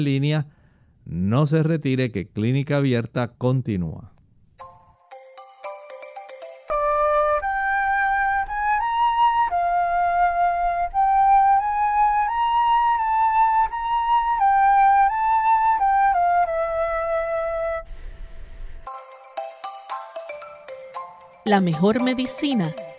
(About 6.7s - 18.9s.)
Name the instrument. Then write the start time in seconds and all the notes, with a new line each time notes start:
flute
6.70 D5
7.41 G5
8.48 G#5
8.79 A#5
9.50 F5
10.92 G5
11.58 G#5
12.28 A#5
12.97 A5
13.70 A#5
14.39 G5
15.08 A5
15.79 G5
16.13 F5
16.45 E5